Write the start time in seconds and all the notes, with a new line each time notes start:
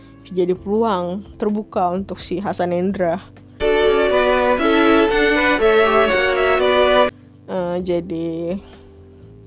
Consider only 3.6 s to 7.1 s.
3.60 D4 F#4 A4 D5
3.87 C#4
4.10 B3 B4
4.57 C#4 E4 A4 E5
5.10 D4 F#5
5.35 B4
5.58 A3 A4 C#5 E5
5.84 G4
6.07 F#4 F#5
6.14 A#3
6.35 E5
6.58 B3 B4 D5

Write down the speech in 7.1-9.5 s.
uh, jadi